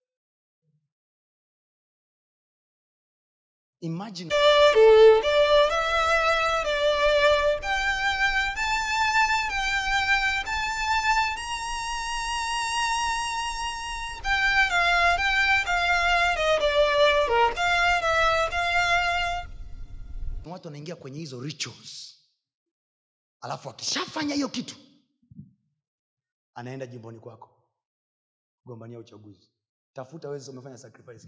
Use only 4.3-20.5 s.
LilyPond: \new Staff \with { instrumentName = "violin" } { \time 4/4 \tempo 4 = 127 d''4 a'4 d''4 e''4~ | e''4 d''2 g''4~ | g''4 a''2 g''4~ | g''4 a''2 ais''4~ |
ais''1~ | ais''4 g''4 f''4 g''4 | f''4. dis''8 d''4. ais'8 | f''4 e''4 f''2 | }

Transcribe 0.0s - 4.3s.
Imagine